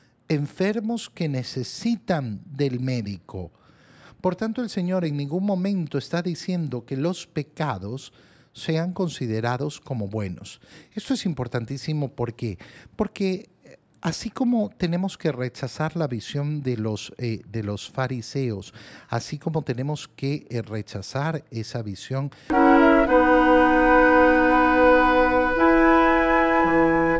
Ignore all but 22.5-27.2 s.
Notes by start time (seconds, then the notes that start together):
22.50 C#4 E4 A#4 F#5
22.79 E5
23.05 B3 D#4 B4 F#5
25.55 E4 G#5
26.64 E3